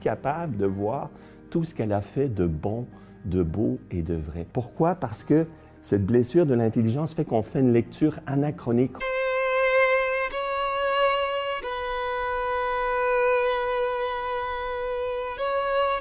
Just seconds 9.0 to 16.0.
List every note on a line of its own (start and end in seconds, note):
9.00 10.30 C5
10.31 11.61 C#5
11.63 15.37 B4
15.37 16.00 C#5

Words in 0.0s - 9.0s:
capable de voir tout ce qu'elle a fait de bon de beau et de vrai. Pourquoi? Parce que cette blessure de l'intelligence fait qu'on fait une lecture anachronique.